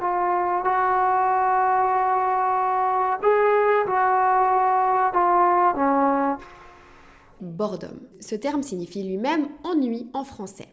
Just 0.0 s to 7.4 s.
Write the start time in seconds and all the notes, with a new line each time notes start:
0.00 F4
0.64 F#4
3.22 G#4
3.86 F#4
5.12 F4
5.75 C#4